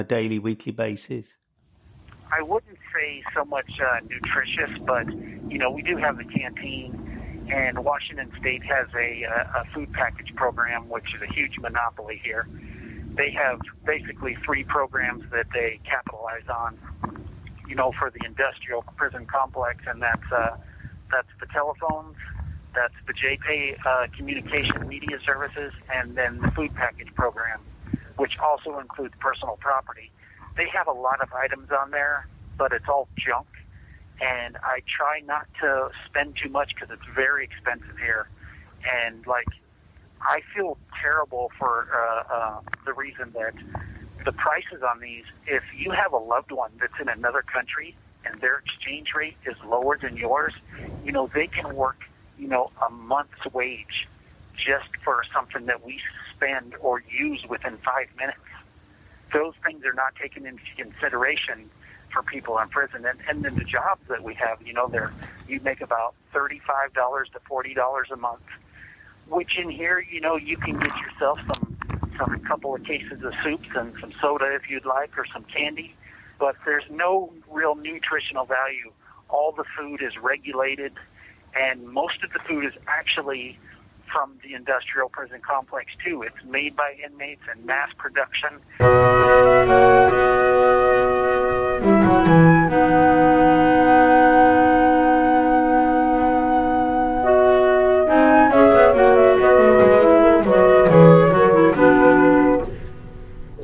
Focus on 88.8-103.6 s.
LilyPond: <<
  \new Staff \with { instrumentName = "flute" } { \time 4/4 \tempo 4 = 139 dis''4. e''8 fis''4 dis''4~ | dis''2. e''8 fis''8 | gis''4 fis''2.~ | fis''1~ |
fis''1~ | fis''4. gis''4 e''4 fis''8 | e''8 dis''4. e''4 dis''4 | cis''2 b'2 | }
  \new Staff \with { instrumentName = "horn" } { \time 4/4 b'2 cis''4 b'4~ | b'1~ | b'1~ | b'1~ |
b'2.~ b'8 dis''8~ | dis''2~ dis''8 cis''4.~ | cis''8 b'2 ais'8 b'4~ | b'4 ais'4 fis'2 | }
  \new Staff \with { instrumentName = "clarinet" } { \time 4/4 fis'1~ | fis'2. e'4~ | e'4 dis'2.~ | dis'1~ |
dis'2.~ dis'8 fis'8~ | fis'4. dis'4 gis'4 fis'8~ | fis'2 e'4 fis'4 | gis'4 fis'8 e'8 d'2 | }
  \new Staff \with { instrumentName = "double bass" } { \time 4/4 b,4 b4 ais4 b4~ | b2. g8 fis8 | e4 b2.~ | b1~ |
b1~ | b4. c'4 cis'8 b8 ais8~ | ais8 b8 a8 gis4. fis4 | e4 fis4 b2 | }
>>